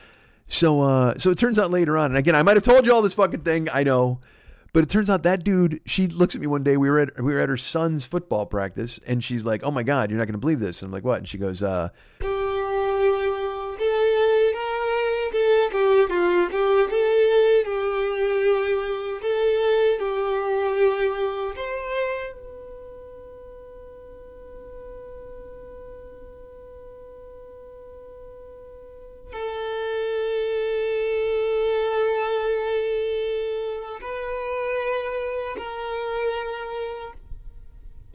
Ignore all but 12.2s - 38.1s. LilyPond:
\new Staff \with { instrumentName = "violin" } { \time 4/4 \tempo 4 = 77 g'2 a'4 ais'4 | a'8 g'8 f'8 g'8 a'4 g'4~ | g'4 a'4 g'2 | c''4 b'2.~ |
b'1~ | b'2 a'2~ | a'1 | b'2 ais'2 | }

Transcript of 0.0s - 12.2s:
So, uh, so it turns out later on, and again, I might have told you all this fucking thing. I know. But it turns out that dude, she looks at me one day. We were at we were at her son's football practice, and she's like, "Oh my god, you're not going to believe this." And I'm like, "What?" And she goes, "Uh,